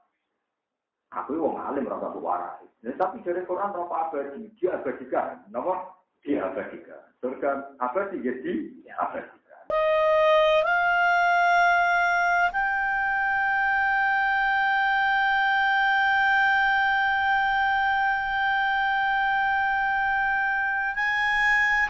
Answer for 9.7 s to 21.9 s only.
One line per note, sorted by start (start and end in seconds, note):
9.70 10.63 D#5
10.63 12.50 F5
12.52 20.95 G5
20.95 21.89 G#5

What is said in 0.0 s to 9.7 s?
Aku wong alim rasa waras. Nah, tapi dari Quran apa abadi, dia abadikan. Nama dia abadikan. Surga abadi jadi abadikan.